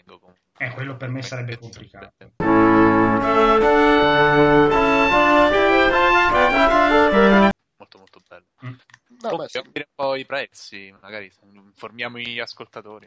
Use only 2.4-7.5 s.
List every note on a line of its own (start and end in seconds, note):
2.40 3.21 A2
2.40 3.60 C#4
2.40 3.22 E4
2.40 3.20 A4
3.21 3.61 A3
3.21 5.12 A4
3.21 3.61 E5
3.60 4.70 D4
3.60 4.01 D4
3.60 4.70 F#5
4.01 4.71 D3
4.70 5.12 C#4
4.70 5.10 E4
4.70 5.50 A5
5.10 5.52 D4
5.10 5.50 F4
5.10 5.71 D5
5.50 5.90 E4
5.50 5.90 G4
5.50 5.92 G5
5.71 6.11 C5
5.90 6.30 F4
5.90 6.51 F4
5.90 6.32 A5
6.13 6.31 F5
6.31 6.50 B3
6.31 6.51 D5
6.31 6.69 G5
6.50 6.70 C#4
6.50 6.71 E4
6.50 6.91 E5
6.69 7.11 D4
6.69 6.89 F4
6.69 7.09 F5
6.89 7.09 A4
6.89 7.51 D5
7.11 7.51 G3
7.11 7.32 A#4
7.11 7.30 E5
7.30 7.51 E4
7.30 7.40 F5
7.42 7.51 G5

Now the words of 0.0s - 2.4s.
Comunque. Eh, quello per me sarebbe complicato.